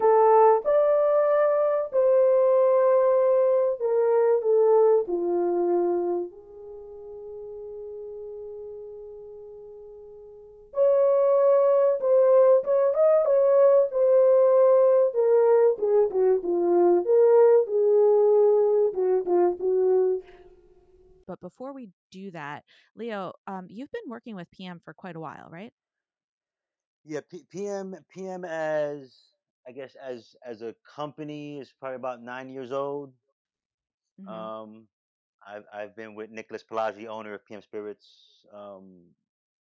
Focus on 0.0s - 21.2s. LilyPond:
\new Staff \with { instrumentName = "horn" } { \time 4/4 \tempo 4 = 95 a'4 d''2 c''4~ | c''2 ais'4 a'4 | f'2 gis'2~ | gis'1~ |
gis'4 cis''2 c''4 | cis''8 dis''8 cis''4 c''2 | ais'4 gis'8 fis'8 f'4 ais'4 | gis'2 fis'8 f'8 fis'4 | }